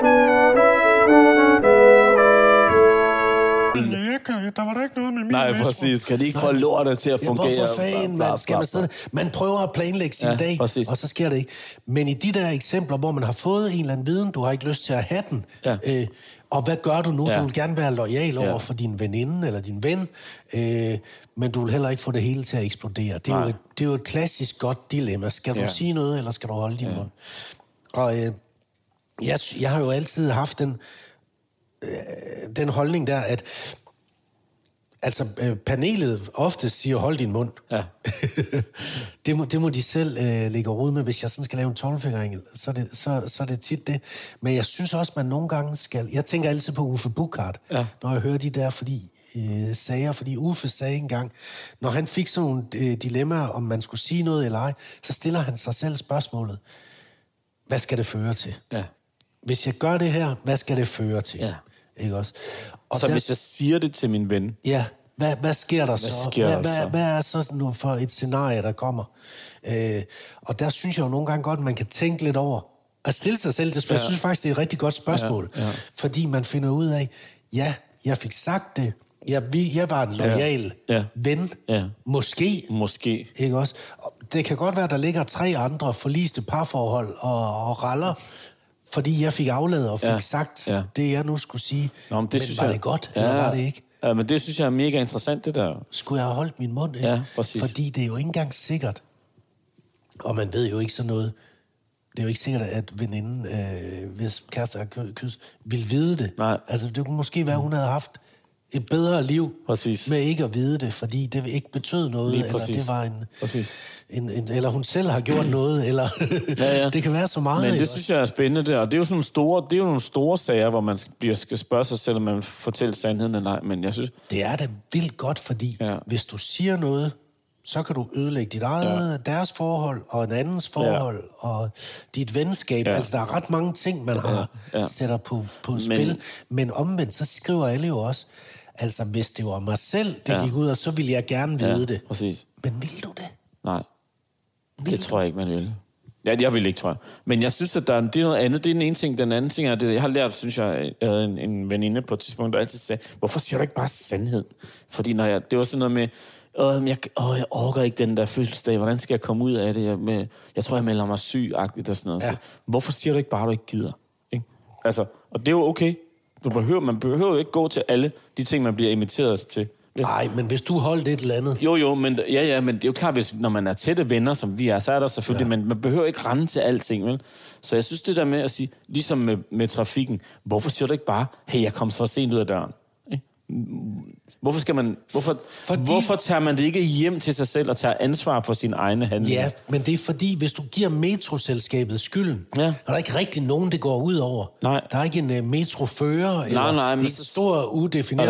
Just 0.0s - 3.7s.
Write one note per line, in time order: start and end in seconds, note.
0.00 0.54 B3
0.00 0.54 D4
0.00 0.81 B4
0.00 0.28 G#5
0.28 0.54 F#5
0.54 1.05 C#4
0.54 1.08 E4
0.54 1.07 E5
0.81 1.62 A4
1.05 1.58 D4
1.05 1.35 D4
1.05 1.61 F#5
1.35 1.61 C#4
1.61 2.68 G#3
1.61 2.14 B3
1.61 2.69 B4
1.61 2.16 E5
2.16 3.75 E4
2.16 2.69 D5
2.69 3.75 A3
2.69 3.75 A4
2.69 3.75 C#5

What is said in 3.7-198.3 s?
jeg kan, der var der ikke noget med min Nej, metro. præcis. Kan de ikke få lortet til at Ja, fungere? hvorfor fanden, man, skal man sidde? Man prøver at planlægge sin Ja, dag, præcis. og så sker det ikke. Men i de der eksempler, hvor man har fået en eller anden viden, du har ikke lyst til at have den, Ja. øh, og hvad gør du nu? Ja. Du vil gerne være lojal over Ja. for din veninde eller din ven, øh, men du vil heller ikke få det hele til at eksplodere. Det er, jo et, det er jo et klassisk godt dilemma. Skal du Ja. sige noget, eller skal du holde din mund? Og øh, jeg, jeg har jo altid haft den, øh, den holdning der, at altså, øh, panelet ofte siger, hold din mund. Ja. det, må, det må de selv øh, lægge råd med. Hvis jeg sådan skal lave en tolvfingering, så er, det, så, så er det tit det. Men jeg synes også, man nogle gange skal... Jeg tænker altid på Uffe Bukhardt, Ja. når jeg hører de der fordi, øh, sager. Fordi Uffe sagde engang, når han fik sådan nogle øh, dilemmaer, om man skulle sige noget eller ej, så stiller han sig selv spørgsmålet, hvad skal det føre til? Ja. Hvis jeg gør det her, hvad skal det føre til? Ja. Ikke også? Og Så der- hvis jeg siger det til min ven, Ja, hvad, hvad sker der så? sker hvad, der hvad, så? hvad er så nu for et scenarie, der kommer? Øh, og der synes jeg jo nogle gange godt, man kan tænke lidt over, at stille sig selv det spørgsmål. Ja. Jeg synes faktisk, det er et rigtig godt spørgsmål. Ja, ja. Fordi man finder ud af, ja, jeg fik sagt det, jeg, jeg var en lojal Ja. ven, Ja. måske, måske... ikke også? Og Det kan godt være, at der ligger tre andre forliste parforhold og, og raller, fordi jeg fik afladet og fik Ja, sagt ja. det, jeg nu skulle sige. Nå, men det men synes var jeg, det godt, eller var det ikke? Ja, men det synes jeg er mega interessant, det der. skulle jeg have holdt min mund? Ikke? Ja, præcis. Fordi det er jo ikke engang sikkert, og man ved jo ikke sådan noget, det er jo ikke sikkert, at veninden, øh, hvis kærester har kys, vil vide det. Nej. Altså, det kunne måske være, at hun havde haft et bedre liv Præcis. med ikke at vide det, fordi det ikke betød noget, eller det var en, Præcis. en, en, eller hun selv har gjort noget, eller Ja, ja. det kan være så meget. Men det synes jeg er spændende der, og det er jo sådan nogle store, det er jo nogle store sager, hvor man skal, bliver, skal spørge sig selv, om man fortæller sandheden eller ej, men jeg synes, Det er da vildt godt, fordi ja. hvis du siger noget, så kan du ødelægge dit eget, ja. deres forhold, og en andens forhold, ja. og dit venskab. Ja. Altså, der er ret mange ting, man har Ja, ja. sætter på, på spil. Men, men omvendt, så skriver alle jo også, altså, hvis det var mig selv, det Ja. gik ud, og så ville jeg gerne vide Ja, det. præcis. Men vil du det? Nej, Vil det tror jeg ikke, man vil. Ja, jeg vil ikke, tror jeg. Men jeg synes, at der, er- det er noget andet. Det er den ene ting. Den anden ting er, det, jeg har lært, synes jeg, jeg havde en, en veninde på et tidspunkt, der altid sagde, hvorfor siger du ikke bare sandhed? Fordi når jeg, det var sådan noget med, åh, jeg, åh, jeg orker ikke den der fødselsdag, hvordan skal jeg komme ud af det? Jeg, med, jeg tror, jeg melder mig syg-agtigt og sådan noget. Ja. Så, hvorfor siger du ikke bare, at du ikke gider? Ikke? Altså, og det er jo okay. Du behøver, man behøver jo ikke gå til alle de ting, man bliver inviteret til. Nej, men hvis du holdt et eller andet... Jo, jo, men, ja, ja, men det er jo klart, hvis, når man er tætte venner, som vi er, så er der selvfølgelig, ja. men man behøver ikke rende til alting, vel? Så jeg synes, det der med at sige, ligesom med, med trafikken, hvorfor siger du ikke bare, hey, jeg kom så sent ud af døren? Hvorfor skal man, hvorfor, Fordi... Hvorfor tager man det ikke hjem til sig selv og tager ansvar for sin egne handlinger? Ja, men det er fordi, hvis du giver metroselskabet skylden, Ja. er der ikke rigtig nogen, det går ud over. Nej. Der er ikke en uh, metrofører, eller nej, men det er så- en stor, udefinerbar